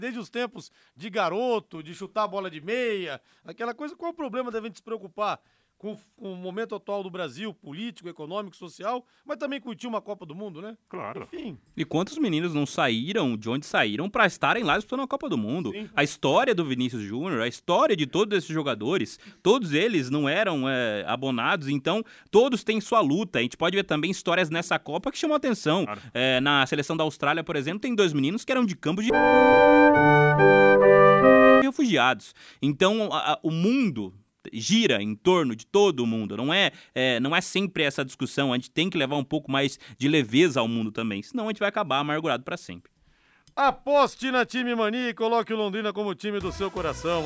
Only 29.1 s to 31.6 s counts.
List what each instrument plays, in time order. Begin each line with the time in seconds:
29.10 tuba B3, trombone D4, horn B4, trumpet G5
29.31 tuba C4
29.53 tuba D4
29.92 tuba D3, horn A4, trumpet F#5
30.37 tuba G3, horn B4, trumpet G5
30.80 trombone G4, trumpet D5
31.20 tuba C4, horn C5, trumpet D#5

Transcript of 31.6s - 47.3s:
refugiados. Então a- a- o mundo gira em torno de todo mundo. Não é, é, não é sempre essa discussão. A gente tem que levar um pouco mais de leveza ao mundo também, senão a gente vai acabar amargurado para sempre. Aposte na Time Mania e coloque o Londrina como time do seu coração.